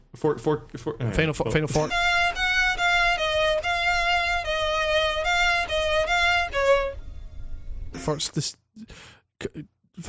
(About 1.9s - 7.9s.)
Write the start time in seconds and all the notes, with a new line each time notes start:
1.90 F5
2.35 F#5
2.77 F5
3.17 D#5
3.63 F5
4.44 D#5
5.24 F5
5.68 D#5
6.06 F5
6.52 C#5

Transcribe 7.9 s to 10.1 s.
First, this.